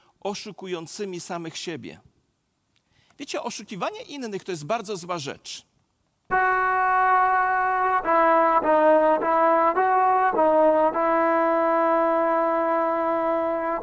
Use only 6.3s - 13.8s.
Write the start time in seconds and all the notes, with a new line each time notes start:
6.30 F#4
8.04 E4
8.62 D#4
9.21 E4
9.75 F#4
10.35 D#4
10.93 E4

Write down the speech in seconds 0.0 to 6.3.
oszukującymi samych siebie. Wiecie, oszukiwanie innych to jest bardzo zła rzecz.